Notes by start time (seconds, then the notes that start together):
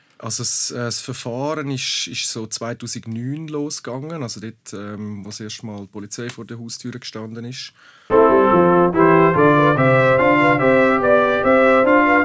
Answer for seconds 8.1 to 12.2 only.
8.10 A3 C4 E4 A4
8.29 G3
8.51 F3 F4
8.92 E3 E4 G4 C5
9.33 D3 F4 A4 D5
9.57 B4
9.76 C3 G4 C5 E5
10.18 D4 F4 F5
10.40 B4
10.58 C4 G4 C5 E5
11.00 B3 D5
11.42 C4 C5 E5
11.83 D4 F4 F5
12.05 B4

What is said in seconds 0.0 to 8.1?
Also das, äh, das, Verfahren ist, ist so 2009 losgegangen, also dort, ähm, wo das erste Mal die Polizei vor der Haustür gestanden ist.